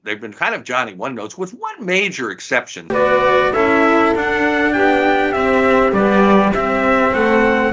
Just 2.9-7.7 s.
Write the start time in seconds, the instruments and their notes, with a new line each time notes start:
2.90 double bass B3, cello F#4, saxophone B4, trumpet D5
3.52 double bass C#4, cello E4, saxophone A4, trumpet E5
4.15 double bass D4, cello D4, trumpet F#5
4.73 double bass B3, saxophone G4, trumpet G5
5.32 double bass C4, cello C4, trumpet E5
5.92 cello G3, double bass B3, trumpet D5
6.52 double bass C4, cello C4, trumpet E5
7.12 double bass A3, saxophone A4, trumpet F#5